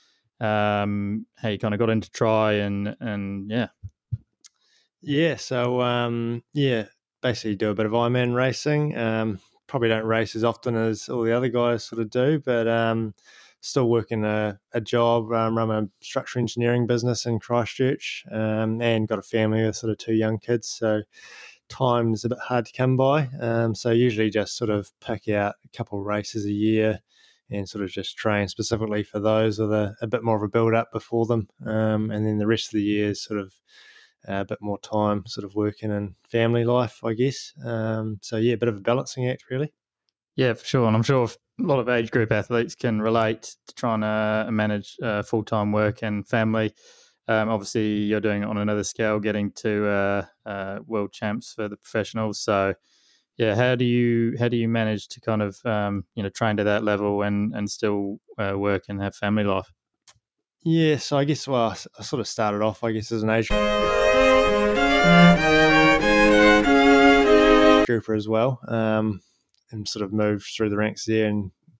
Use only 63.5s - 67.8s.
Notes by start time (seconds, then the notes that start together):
63.50 G#3 G#4 C5 D#5
63.85 A#3
64.12 C4
64.47 G#3
64.75 C#4 F5
64.89 D5
65.03 F3
65.36 D#3 A#4 D#5 G5
65.68 C#5
66.00 G#3 D#4 C5 G#5
66.30 F#5
66.63 C#4 G#4 F5
67.23 C4 D#4 D#5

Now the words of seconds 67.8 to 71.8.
grouper as well, um, and sort of moved through the ranks there and